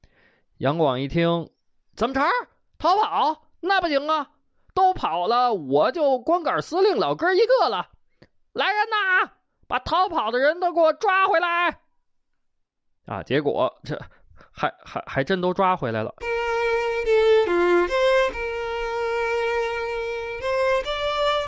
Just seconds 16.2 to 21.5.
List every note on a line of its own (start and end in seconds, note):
16.21 17.04 A#4
17.04 17.46 A4
17.46 17.88 F4
17.88 18.30 C5
18.32 20.41 A#4
20.41 20.83 C5
20.85 21.47 D5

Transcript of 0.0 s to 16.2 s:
杨广一听，怎么着？逃跑？那不行啊！都跑了，我就光杆司令老哥一个了。来人呐，把逃跑的人都给我抓回来！啊，结果这还还还真都抓回来了。